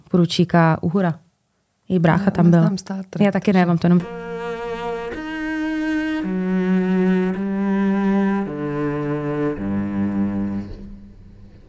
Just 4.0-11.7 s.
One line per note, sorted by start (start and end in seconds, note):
4.00 5.11 A#3
5.14 6.23 D#4
6.23 7.34 F#3
7.35 8.45 G3
8.45 9.57 D3
9.58 10.69 G2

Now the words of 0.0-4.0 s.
poručíka Uhura. Její brácha Já tam byl. Star Trek, Já taky ne, vám to jenom